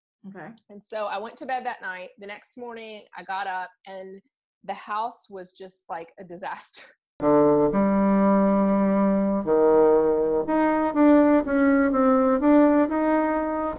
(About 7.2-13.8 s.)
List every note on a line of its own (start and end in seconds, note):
7.20 7.70 D3
7.72 9.44 G3
9.44 10.43 D#3
10.46 10.94 D#4
10.94 11.43 D4
11.45 11.91 C#4
11.91 12.40 C4
12.40 12.88 D4
12.88 13.75 D#4